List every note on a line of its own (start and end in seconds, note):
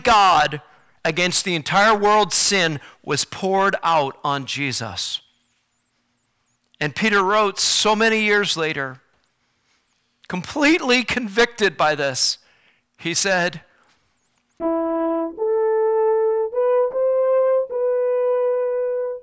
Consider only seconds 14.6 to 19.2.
14.60 15.35 E4
15.37 16.52 A4
16.52 16.91 B4
16.91 17.68 C5
17.69 19.22 B4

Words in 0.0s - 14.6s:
God against the entire world's sin was poured out on Jesus. And Peter wrote so many years later, completely convicted by this, he said,